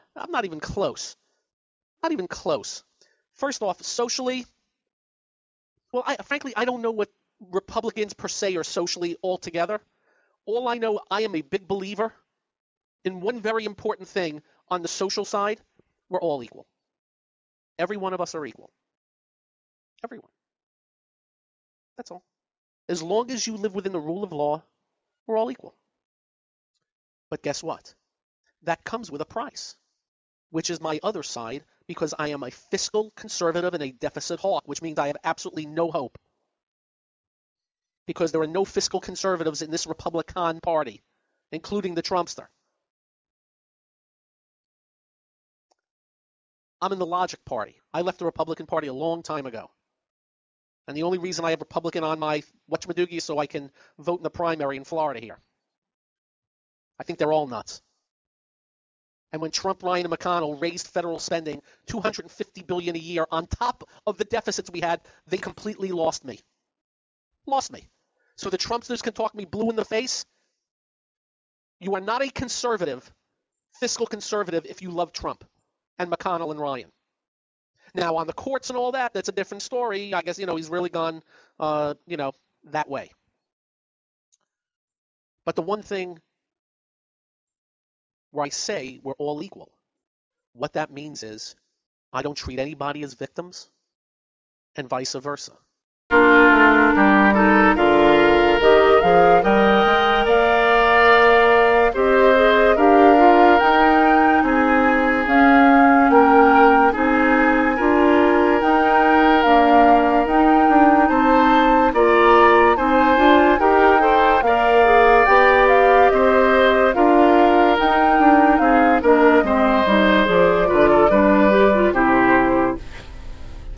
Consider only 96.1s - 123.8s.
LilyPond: <<
  \new Staff \with { instrumentName = "flute" } { \time 4/4 \tempo 4 = 72 ais'2 f''4 dis''8 f''8 | g''4 f''2 dis''4 | f''4 g''4 gis''4 f''4 | g''4 gis''2 g''4 |
f''4 g''4 a''4 ais''4 | gis''4 g''4 f''4 g''8 f''8 | dis''4 f''4 g''4 f''8 dis''8~ | dis''4 d''2 c''4 | }
  \new Staff \with { instrumentName = "oboe" } { \time 4/4 f'4 g'8 a'8 ais'2 | dis''4 d''2 c''4 | ais'2 gis'2 | ais'4 gis'4 ais'2~ |
ais'2 c''4 d''4 | c''4 ais'8 c''8 d''2 | c''4 ais'2 gis'8 ais'8 | c''4. b'16 a'16 b'4 g'4 | }
  \new Staff \with { instrumentName = "clarinet" } { \time 4/4 d'4. dis'8 f'4 g'8 gis'8 | ais'2. g'8 gis'8 | g'8 f'8 dis'2 cis'4~ | cis'4 dis'4 f'4 dis'4 |
ais4 dis'2 f'4 | dis'8 f'8 g'8 a'8 ais'8 gis'8 g'4~ | g'4 f'4 dis'4. d'8 | c'8 dis'8 gis'8 f'8 d'8 g'16 f'16 e'4 | }
  \new Staff \with { instrumentName = "bassoon" } { \time 4/4 ais8 a8 g4 d4 dis8 f8 | g8 gis8 ais2 c'4 | d'4 dis'4 c'4 cis'4 | ais4 c'4 d'4 dis'4 |
d'4 dis'8 d'8 c'4 ais4 | c'8 d'8 dis'4 ais4 b4 | c'4 d'4 dis'8 d'8 c'8 ais8 | gis8 g8 f8 d8 g4 c4 | }
>>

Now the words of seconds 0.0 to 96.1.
I'm not even close. Not even close. First off, socially, well, I, frankly, I don't know what Republicans per se are socially altogether. All I know, I am a big believer in one very important thing on the social side we're all equal. Every one of us are equal. Everyone. That's all. As long as you live within the rule of law, we're all equal. But guess what? That comes with a price, which is my other side because I am a fiscal conservative and a deficit hawk, which means I have absolutely no hope because there are no fiscal conservatives in this Republican Party, including the Trumpster. I'm in the Logic Party. I left the Republican Party a long time ago. And the only reason I have Republican on my whatchamadoogie is so I can vote in the primary in Florida here. I think they're all nuts. And when Trump, Ryan, and McConnell raised federal spending 250 billion a year on top of the deficits we had, they completely lost me. Lost me. So the Trumpsters can talk me blue in the face. You are not a conservative, fiscal conservative, if you love Trump and McConnell and Ryan. Now on the courts and all that, that's a different story. I guess you know he's really gone, uh, you know, that way. But the one thing where I say we're all equal, what that means is I don't treat anybody as victims, and vice versa.